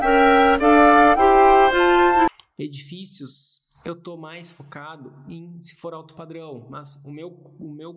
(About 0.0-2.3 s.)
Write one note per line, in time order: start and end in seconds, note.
0.00 0.59 C#4
0.00 0.60 A#4
0.00 0.58 E5
0.00 0.57 G5
0.59 1.15 D4
0.59 1.17 A4
0.59 1.16 D5
0.59 1.14 F5
1.14 1.71 E4
1.14 1.71 G4
1.14 2.28 C5
1.14 1.72 G5
1.71 2.28 F4
1.71 2.14 F4
1.78 2.28 A5
2.15 2.28 E4